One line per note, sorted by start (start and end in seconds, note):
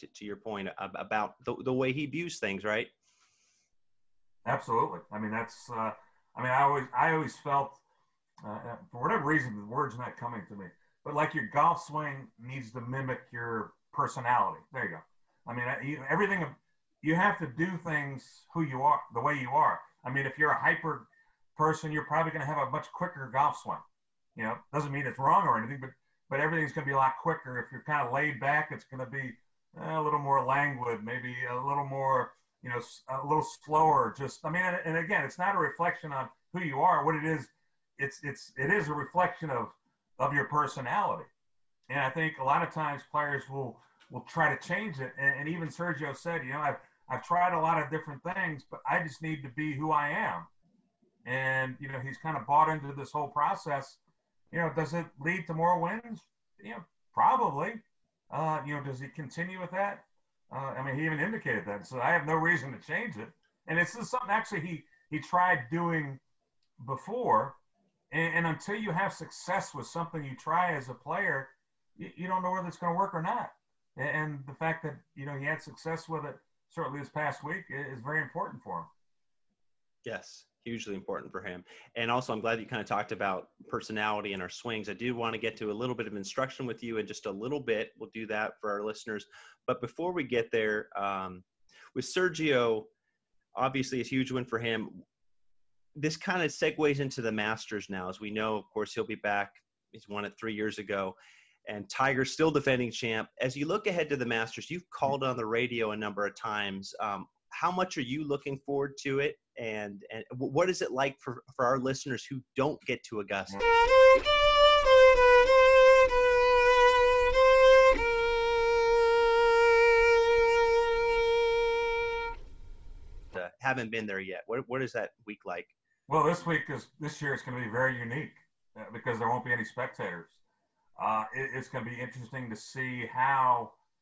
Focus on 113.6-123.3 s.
113.60 113.88 A#4
113.88 114.19 C5
114.24 114.84 D5
114.84 115.15 C5
115.15 115.46 B4
115.46 116.08 C5
116.08 117.32 B4
117.32 117.95 C5
117.97 122.34 A#4